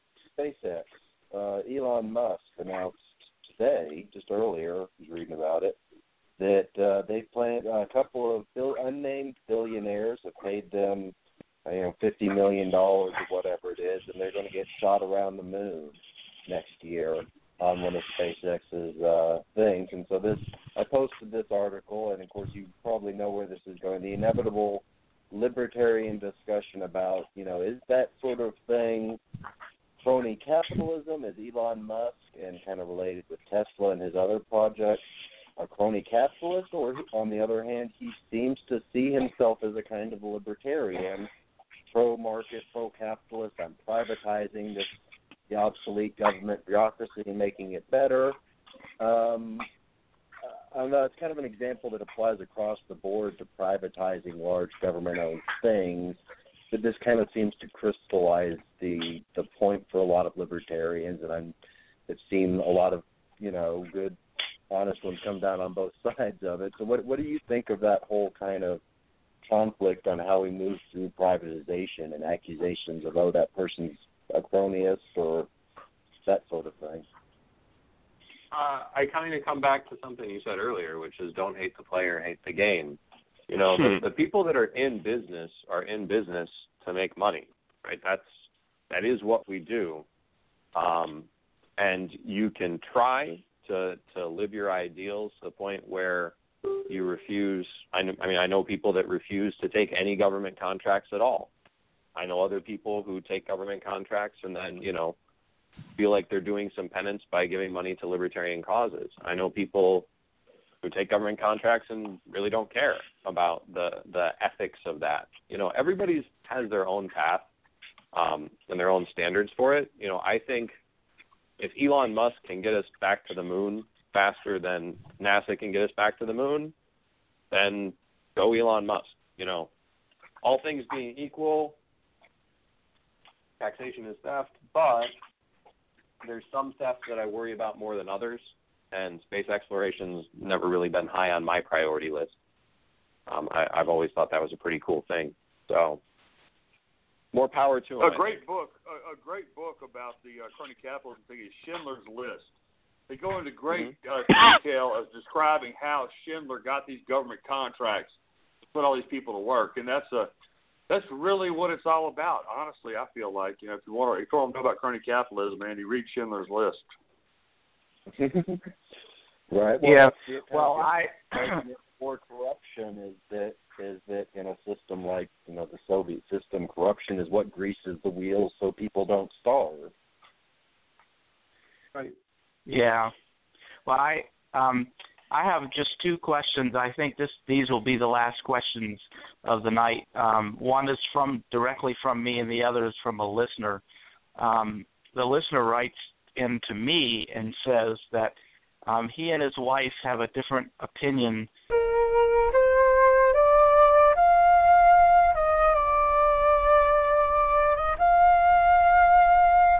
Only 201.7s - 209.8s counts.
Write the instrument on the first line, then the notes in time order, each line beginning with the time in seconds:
flute
201.70 A#4
202.52 C5
203.33 D5
204.15 F5
205.34 D#5
205.74 D5
207.76 D#5
207.98 F5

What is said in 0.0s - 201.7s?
SpaceX, uh, Elon Musk announced today, just earlier, I was reading about it, that uh, they plan a couple of bill, unnamed billionaires have paid them, you know, fifty million dollars or whatever it is, and they're going to get shot around the moon next year on one of SpaceX's uh, things, and so this I posted this article, and of course you probably know where this is going. The inevitable libertarian discussion about you know is that sort of thing crony capitalism? Is Elon Musk and kind of related with Tesla and his other projects a crony capitalist, or on the other hand, he seems to see himself as a kind of libertarian, pro market, pro capitalist. I'm privatizing this the obsolete government bureaucracy and making it better. Um, I don't know. It's kind of an example that applies across the board to privatizing large government-owned things. But this kind of seems to crystallize the the point for a lot of libertarians, and I'm I've seen a lot of you know good, honest ones come down on both sides of it. So what what do you think of that whole kind of conflict on how we move through privatization and accusations of oh that person's a cronyist or that sort of thing? Uh, I kind of come back to something you said earlier, which is don't hate the player, hate the game. You know, the, Hmm. the people that are in business are in business to make money, right? That's that is what we do. Um, and you can try to to live your ideals to the point where you refuse. I, know, I mean, I know people that refuse to take any government contracts at all. I know other people who take government contracts and then you know feel like they're doing some penance by giving money to libertarian causes. I know people who take government contracts and really don't care about the the ethics of that. You know, everybody's has their own path um, and their own standards for it. You know, I think if Elon Musk can get us back to the moon faster than NASA can get us back to the moon, then go Elon Musk. You know, all things being equal, taxation is theft, but there's some theft that I worry about more than others, and space exploration's never really been high on my priority list. Um, I, I've always thought that was a pretty cool thing. So, more power to him. A great book, a, a great book about the uh, crony capitalism thing is Schindler's List. They go into great uh, detail of describing how Schindler got these government contracts to put all these people to work, and that's a that's really what it's all about. Honestly, I feel like you know if you want to, if you want to know about crony capitalism, Andy, read Schindler's List. right. Well, Yeah. that's Well, I argument for corruption is that is that in a system like you know the Soviet system, corruption is what greases the wheels so people don't starve. Right. Yeah. Well, I um I have just two questions. I think this these will be the last questions of the night. Um, one is from directly from me, and the other is from a listener. Um, the listener writes in to me and says that um, he and his wife have a different opinion